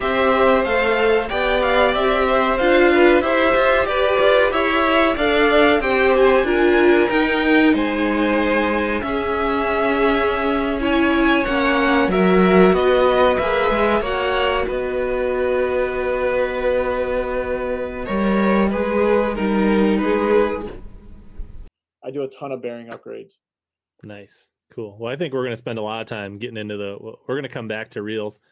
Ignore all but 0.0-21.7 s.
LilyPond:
<<
  \new Staff \with { instrumentName = "violin" } { \time 4/4 \tempo 4 = 93 e''4 f''4 g''8 f''8 e''4 | f''4 e''4 d''4 e''4 | f''4 g''8 gis''4. g''4 | gis''2 e''2~ |
e''8. gis''4 fis''4 e''4 dis''16~ | dis''8. e''4 fis''4 dis''4~ dis''16~ | dis''1~ | dis''2. b'4 | }
  \new Staff \with { instrumentName = "violin" } { \time 4/4 c''2 d''4. c''8~ | c''8 b'8 c''4 b'4 cis''4 | d''4 c''4 ais'2 | c''2 gis'2~ |
gis'8. cis''2 ais'4 b'16~ | b'4.~ b'16 cis''4 b'4~ b'16~ | b'1 | cis''4 b'4 ais'4 gis'4 | }
  \new Staff \with { instrumentName = "viola" } { \time 4/4 g'4 a'4 g'2 | f'4 g'2. | a'4 g'4 f'4 dis'4~ | dis'2 cis'2~ |
cis'8. e'4 cis'4 fis'4~ fis'16~ | fis'8. gis'4 fis'2~ fis'16~ | fis'1 | ais'4 gis'4 dis'2 | }
  \new Staff \with { instrumentName = "cello" } { \time 4/4 c'4 a4 b4 c'4 | d'4 e'8 f'8 g'8 f'8 e'4 | d'4 c'4 d'4 dis'4 | gis2 cis'2~ |
cis'4.~ cis'16 ais4 fis4 b16~ | b8. ais8 gis8 ais4 b4~ b16~ | b1 | g4 gis4 g4 gis4 | }
>>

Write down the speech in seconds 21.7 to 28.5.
I do a ton of bearing upgrades. Nice, cool. Well, I think we're going to spend a lot of time getting into the. We're going to come back to reels.